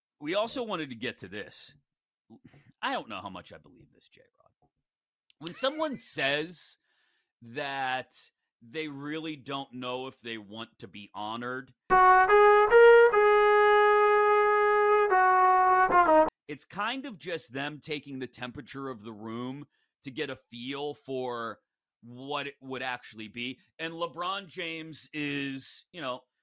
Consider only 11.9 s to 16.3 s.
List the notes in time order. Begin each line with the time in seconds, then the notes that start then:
11.90 F#4
12.28 G#4
12.70 A#4
13.12 G#4
15.10 F#4
15.91 F4
16.06 D#4